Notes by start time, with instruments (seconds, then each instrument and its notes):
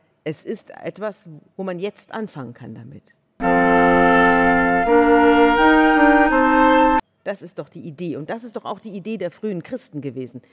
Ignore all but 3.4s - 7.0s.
3.40 bassoon F3, clarinet C4, oboe A4, flute F5
4.84 bassoon A#3, clarinet D4, oboe A#4
5.56 clarinet D#4, bassoon D#4, flute G5
5.95 bassoon D4
6.29 bassoon C4, oboe C5, flute A5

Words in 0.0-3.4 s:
es ist etwas, wo man jetzt anfangen kann damit.